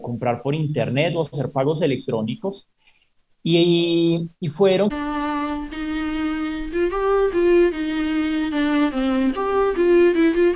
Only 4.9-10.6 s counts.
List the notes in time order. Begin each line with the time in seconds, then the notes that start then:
4.90 D4
5.71 D#4
6.72 F4
6.90 G4
7.33 F4
7.72 D#4
8.51 D4
8.91 C4
9.35 G4
9.75 F4
10.15 E4
10.34 F4